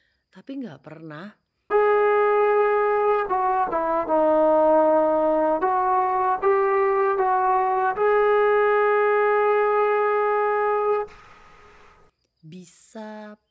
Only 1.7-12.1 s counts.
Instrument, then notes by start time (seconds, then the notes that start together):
trombone
1.70 G#4
3.28 F#4
3.70 E4
4.07 D#4
5.61 F#4
6.42 G4
7.17 F#4
7.96 G#4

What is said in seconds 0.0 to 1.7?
tapi nggak pernah